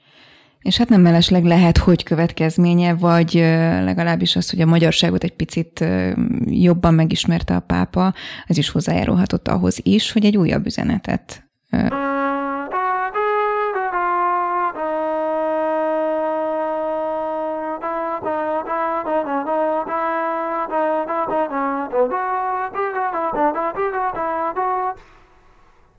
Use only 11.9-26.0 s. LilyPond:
\new Staff \with { instrumentName = "trombone" } { \time 4/4 \tempo 4 = 147 cis'2 fis'4 gis'4~ | gis'8 fis'8 f'2 dis'4~ | dis'1~ | dis'2~ dis'8 e'4 dis'8~ |
dis'8 e'4 dis'8 cis'8 dis'4 e'8~ | e'4. dis'4 e'8 dis'8 cis'8~ | cis'8 b8 fis'4. g'8 fis'8 e'8 | d'8 e'8 g'8 fis'8 e'4 fis'4 | }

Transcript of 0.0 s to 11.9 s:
És hát nem mellesleg lehet, hogy következménye, vagy legalábbis az, hogy a magyarságot egy picit jobban megismerte a pápa, ez is hozzájárulhatott ahhoz is, hogy egy újabb üzenetet